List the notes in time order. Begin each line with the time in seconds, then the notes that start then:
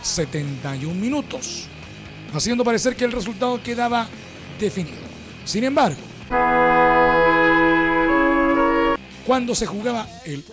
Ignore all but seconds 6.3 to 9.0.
6.30 E3 B3 G#4 B4
7.20 E4
8.07 C#3 C#5
8.55 A#4